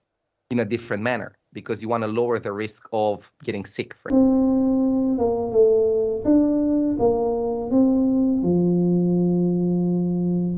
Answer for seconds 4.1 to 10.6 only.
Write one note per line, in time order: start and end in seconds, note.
4.10 5.18 C4
5.18 5.51 A#3
5.51 6.23 A3
6.24 6.97 D4
6.99 7.70 A#3
7.70 8.42 C4
8.42 10.57 F3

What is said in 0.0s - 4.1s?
in a different manner because you want to lower the risk of getting sick for